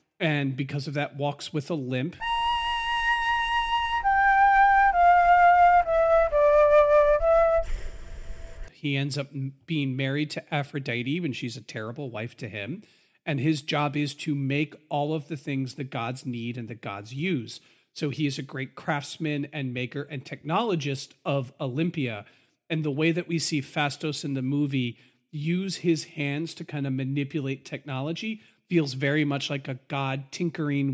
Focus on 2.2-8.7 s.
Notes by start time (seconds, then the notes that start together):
2.20 A#5
4.02 G5
4.92 F5
5.84 E5
6.31 D5
7.19 E5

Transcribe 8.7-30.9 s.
He ends up being married to Aphrodite when she's a terrible wife to him and his job is to make all of the things that gods need and that gods use. So he is a great craftsman and maker and technologist of Olympia. And the way that we see Phastos in the movie use his hands to kind of manipulate technology feels very much like a god tinkering